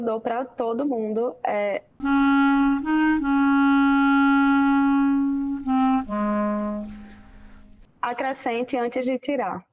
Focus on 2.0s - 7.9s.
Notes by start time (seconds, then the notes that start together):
2.00 C#4
2.81 D#4
3.19 C#4
5.63 C4
6.05 G#3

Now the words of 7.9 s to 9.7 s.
acrescente antes de tirar.